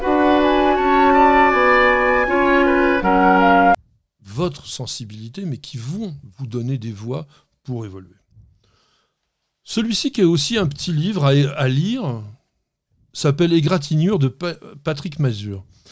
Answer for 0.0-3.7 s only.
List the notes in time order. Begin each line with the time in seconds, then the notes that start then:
0.00 D4 F#4 B4 F#5
0.42 G#5
0.75 C#4 C#5 A5
1.13 D5
1.50 B3 G#5
2.26 C#4 F4 C#5
2.65 B4
2.99 F#3 C#4 A#4 F#5
3.40 F5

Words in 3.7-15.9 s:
votre sensibilité, mais qui vont vous donner des voies pour évoluer. Celui-ci qui est aussi un petit livre à, lire s'appelle Égratignure de Pa- Patrick Mazur.